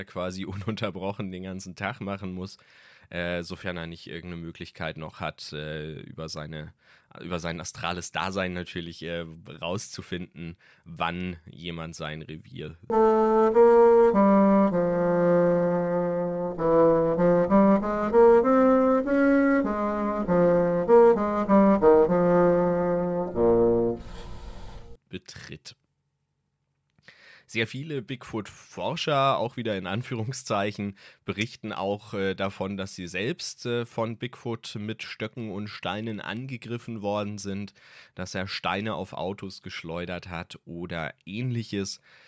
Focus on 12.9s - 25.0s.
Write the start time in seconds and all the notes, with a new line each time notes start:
12.90 A3
13.53 A#3
14.12 G3
14.70 F3
16.57 E3
17.16 F3
17.48 G3
17.81 G#3
18.11 A#3
18.42 C4
19.04 C#4
19.63 G#3
20.27 F3
20.86 A#3
21.14 G#3
21.47 G3
21.80 D#3
22.07 F3
23.34 A#2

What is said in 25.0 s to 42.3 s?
betritt. Sehr viele Bigfoot-Forscher, auch wieder in Anführungszeichen, berichten auch äh, davon, dass sie selbst äh, von Bigfoot mit Stöcken und Steinen angegriffen worden sind, dass er Steine auf Autos geschleudert hat oder ähnliches.